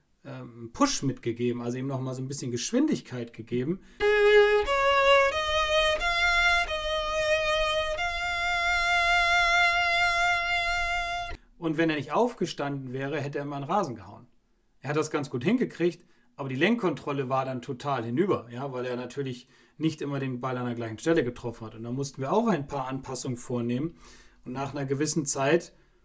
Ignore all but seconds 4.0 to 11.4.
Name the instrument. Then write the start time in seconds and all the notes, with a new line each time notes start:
violin
4.00 G#4
4.65 C#5
5.31 D#5
5.99 F5
6.67 D#5
7.97 F5